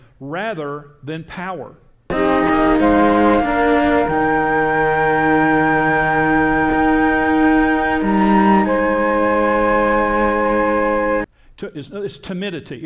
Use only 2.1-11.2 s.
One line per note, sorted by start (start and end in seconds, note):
2.10 2.43 C4
2.10 3.43 D#4
2.10 2.78 G4
2.10 2.76 D#5
2.49 2.79 A#3
2.78 3.40 G#3
2.78 3.43 C5
2.78 4.08 F5
3.40 4.05 A#3
3.40 4.08 D4
3.40 8.65 A#4
4.08 6.68 D#3
4.08 11.24 D#4
4.08 7.99 G5
6.71 8.01 D#4
8.01 8.65 G3
8.01 8.64 A#5
8.64 11.24 G#3
8.64 11.24 C5
8.64 11.24 G#5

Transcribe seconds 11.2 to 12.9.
It's, it's timidity.